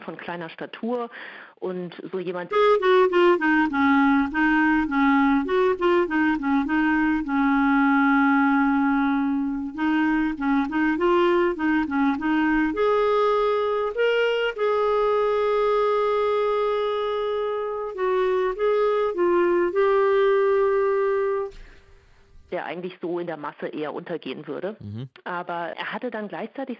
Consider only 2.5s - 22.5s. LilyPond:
\new Staff \with { instrumentName = "clarinet" } { \time 4/4 \tempo 4 = 101 gis'8 fis'8 f'8 dis'8 cis'4 dis'4 | cis'4 fis'8 f'8 dis'8 cis'8 dis'4 | cis'1~ | cis'16 dis'4 cis'8 dis'8 f'4 dis'8 cis'16~ |
cis'16 dis'4 gis'2 ais'8.~ | ais'16 gis'2.~ gis'8.~ | gis'2 fis'4 gis'4 | f'4 g'2. | }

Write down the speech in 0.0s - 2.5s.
von kleiner Statur und so jemand,